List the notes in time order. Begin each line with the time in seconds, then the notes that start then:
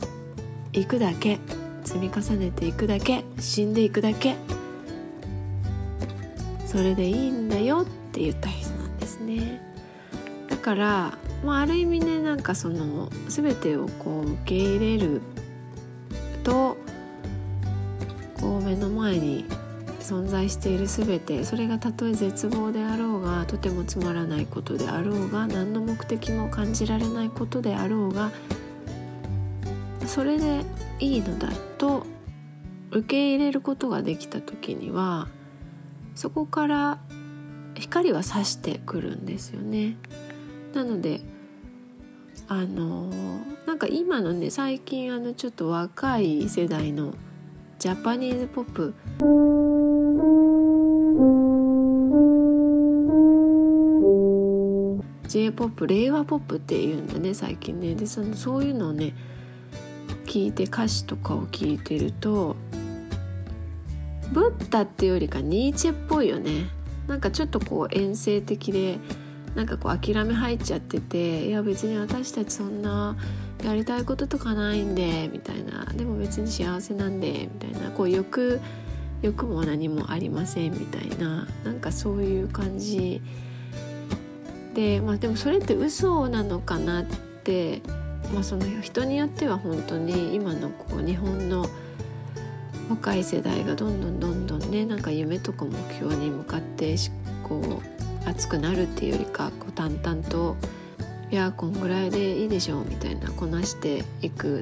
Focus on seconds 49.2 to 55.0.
49.20 D4
50.18 D#4
51.17 C4
52.10 D4
53.08 D#4
54.00 G3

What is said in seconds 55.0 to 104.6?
j p o p 令和ポップっていうんだね最近ね。でそのそういうのをね聞いて歌詞とかを聞いてるとブッダっていうよりかニーチェっぽいよね。なんかちょっとこう遠征的でなんかこう諦め入っちゃってていや別に私たちそんなやりたいこととかないんでみたいな。でも別に幸せなんでみたいな。こう欲欲も何もありませんみたいな。なんかそういう感じでまあでもそれって嘘なのかなって、まあ、その人によっては本当に今のこう日本の若い世代がどんどんどんどんねなんか夢とか目標に向かってこう熱くなるっていうよりかこう淡々といやこんぐらいでいいでしょうみたいなこなしていく。